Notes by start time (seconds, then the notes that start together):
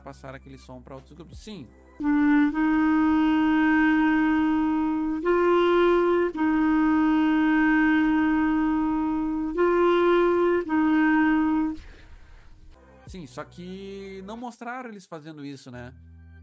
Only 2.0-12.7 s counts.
2.00 D4
2.51 D#4
5.22 F4
6.34 D#4
9.54 F4
10.65 D#4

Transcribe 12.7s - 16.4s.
sim, só que não mostraram eles fazendo isso, né?